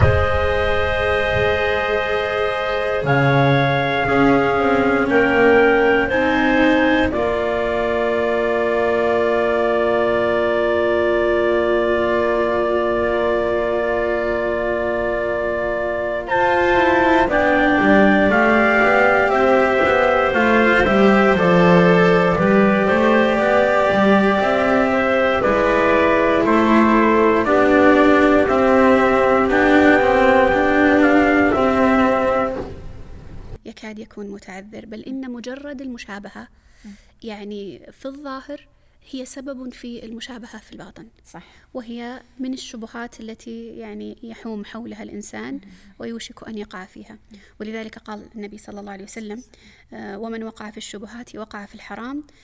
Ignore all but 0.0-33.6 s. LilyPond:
<<
  \new Staff \with { instrumentName = "trumpet" } { \time 4/4 \tempo 4 = 59 dis''2. f''4~ | f''4 g''4 gis''4 ais''4~ | ais''1~ | ais''1 |
a''4 g''4 f''4 e''4 | f''8 e''8 d''2. | e''4 d''4 c''4 d''4 | e''4 g''4. f''8 e''4 | }
  \new Staff \with { instrumentName = "clarinet" } { \time 4/4 c''2. cis''4 | gis'4 ais'4 c''4 d''4~ | d''1~ | d''1 |
c''4 d''2 c''4~ | c''2 b'8 c''8 d''4~ | d''8 c''8 b'4 a'4 g'4~ | g'1 | }
  \new Staff \with { instrumentName = "cello" } { \time 4/4 gis'1 | cis'2 dis'4 f'4~ | f'1~ | f'1~ |
f'8 e'8 d'4 g'2 | f'8 g'8 a'4 g'2~ | g'4 e'2 d'4 | c'4 d'8 c'8 d'4 c'4 | }
  \new Staff \with { instrumentName = "double bass" } { \time 4/4 gis2. cis4 | cis'8 c'8 ais4 c'4 ais4~ | ais1~ | ais1 |
f'4 b8 g8 a8 b8 c'8 b8 | a8 g8 f4 g8 a8 b8 g8 | c'4 gis4 a4 b4 | c'4 b2 c'4 | }
>>